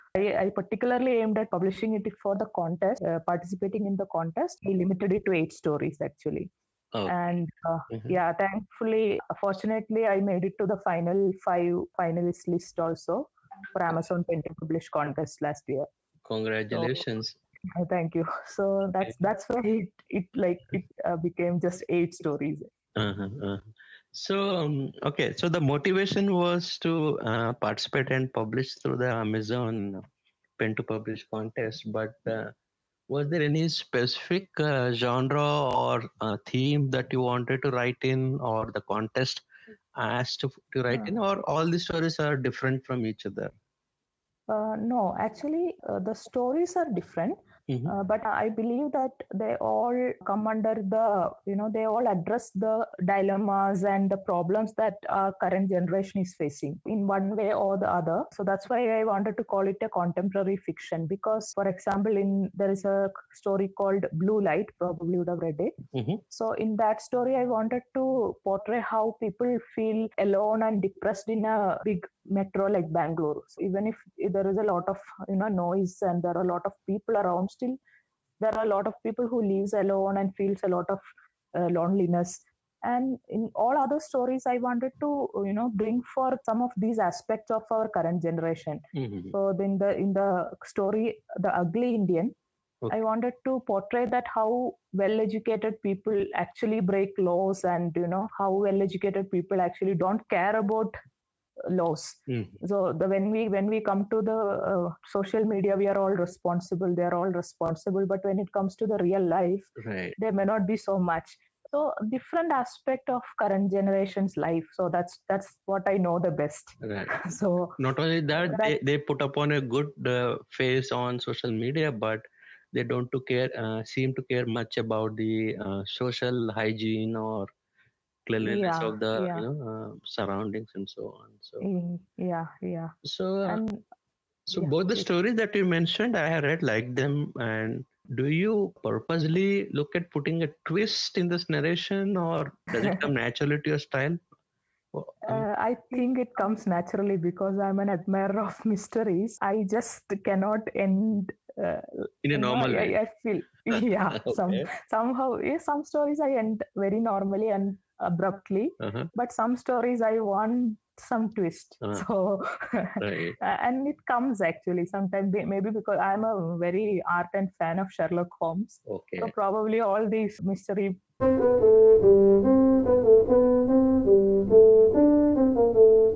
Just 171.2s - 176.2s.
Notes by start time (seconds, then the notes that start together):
171.21 C4
171.40 B3
171.59 A3
172.01 G3
172.43 C4
172.85 B3
173.03 A3
173.28 B3
173.67 C4
174.05 G3
174.50 A3
174.94 D4
175.35 C4
175.55 A#3
175.73 A3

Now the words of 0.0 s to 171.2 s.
I, I, particularly aimed at publishing it for the contest, uh, participating in the contest. I limited it to eight stories actually. Oh. And uh, mm-hmm. yeah, thankfully, fortunately, I made it to the final five finalist list also for Amazon Pen to Publish contest last year. Congratulations! So, thank you. So that's that's why it, it like it uh, became just eight stories. Uh-huh, uh-huh. So um, okay, so the motivation was to uh, participate and publish through the Amazon Pen to Publish contest, but uh, was there any specific uh, genre or uh, theme that you wanted to write in or the contest asked to, to write in or all the stories are different from each other? Uh, no actually uh, the stories are different Mm-hmm. Uh, but I believe that they all come under the, you know, they all address the dilemmas and the problems that our current generation is facing in one way or the other. So that's why I wanted to call it a contemporary fiction because, for example, in there is a story called Blue Light, probably would have read it. Mm-hmm. So in that story, I wanted to portray how people feel alone and depressed in a big metro like Bangalore. So even if there is a lot of you know noise and there are a lot of people around, still there are a lot of people who lives alone and feels a lot of uh, loneliness. And in all other stories, I wanted to you know bring for some of these aspects of our current generation. Mm-hmm. So in the in the story, the ugly Indian, okay. I wanted to portray that how well educated people actually break laws and you know how well educated people actually don't care about laws. Mm-hmm. so the when we when we come to the uh, social media we are all responsible. They are all responsible. But when it comes to the real life right. there may not be so much. So different aspect of current generation's life. So that's that's what i know the best. Right. So not only that, that they, they put upon a good uh, face on social media but they don't to care uh, seem to care much about the uh, social hygiene or cleanliness yeah, of the yeah. you know uh, surroundings and so on so mm, yeah yeah so uh, and, so yeah, both the stories that you mentioned i have read like them and do you purposely look at putting a twist in this narration or does it come naturally to your style uh, I think it comes naturally because I'm an admirer of mysteries. I just cannot end uh, in a normal way. I, I feel yeah. okay. Some somehow yeah, some stories I end very normally and abruptly uh-huh. but some stories i want some twist uh-huh. so right. and it comes actually sometimes maybe because i'm a very ardent fan of sherlock holmes okay so probably all these mystery